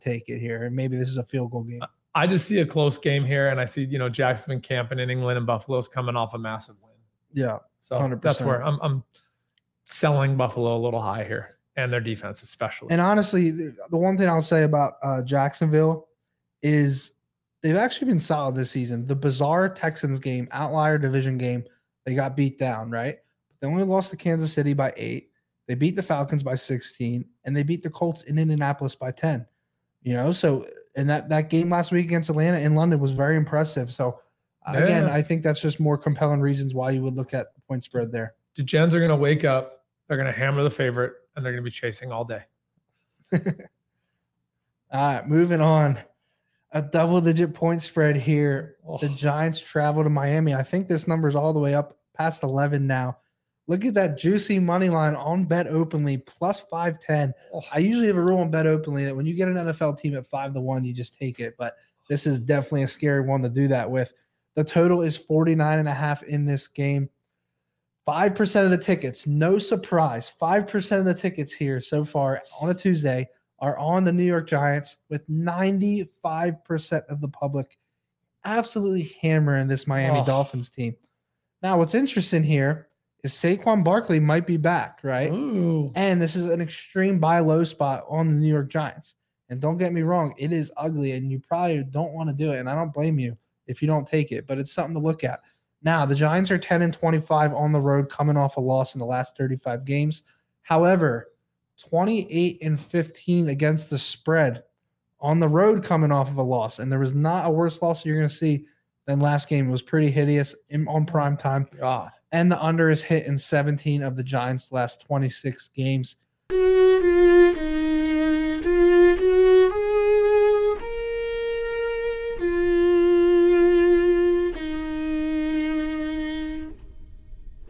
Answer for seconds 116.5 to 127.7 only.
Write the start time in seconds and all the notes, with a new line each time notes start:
116.50 F#4
117.00 F4
117.54 D#4
118.63 F4
119.18 F#4
119.70 G#4
120.80 A#4
122.38 F4
124.54 D#4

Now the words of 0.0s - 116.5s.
take it here. And maybe this is a field goal game. I just see a close game here, and I see you know Jacksonville camping in England and Buffalo's coming off a massive win. Yeah. So 100%. that's where I'm, I'm selling Buffalo a little high here, and their defense especially. And honestly, the the one thing I'll say about uh, Jacksonville is they've actually been solid this season. The bizarre Texans game, outlier division game, they got beat down, right? But they only lost to Kansas City by eight. They beat the Falcons by 16, and they beat the Colts in Indianapolis by 10. You know, so and that that game last week against Atlanta in London was very impressive. So again, I think that's just more compelling reasons why you would look at the point spread there. the Gens are going to wake up, they're going to hammer the favorite, and they're going to be chasing all day. All right, moving on. A double digit point spread here. Oh. The Giants travel to Miami. I think this number is all the way up past 11 now. Look at that juicy money line on bet openly plus 510. Oh. I usually have a rule on bet openly that when you get an NFL team at 5 to 1, you just take it. But this is definitely a scary one to do that with. The total is 49 and a half in this game. 5% of the tickets, no surprise. 5% of the tickets here so far on a Tuesday are on the New York Giants with 95% of the public absolutely hammering this Miami Oh. Dolphins team. Now, what's interesting here is Saquon Barkley might be back, right? Ooh. And this is an extreme buy low spot on the New York Giants. And don't get me wrong, it is ugly and you probably don't want to do it. And I don't blame you if you don't take it, but it's something to look at. Now, the Giants are 10 and 25 on the road, coming off a loss in the last 35 games. However, 28 and 15 against the spread on the road, coming off of a loss. And there was not a worse loss you're going to see than last game. It was pretty hideous on prime time. God. And the under is hit in 17 of the Giants' last 26 games.